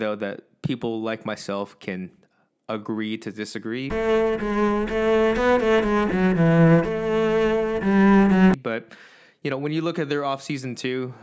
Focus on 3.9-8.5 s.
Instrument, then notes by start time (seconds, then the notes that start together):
cello
3.90 A3
4.39 G#3
4.89 A3
5.36 B3
5.60 A3
5.83 G#3
6.12 F#3
6.35 E3
6.84 A3
7.82 G3
8.30 F#3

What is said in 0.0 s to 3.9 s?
though that people like myself can agree to disagree.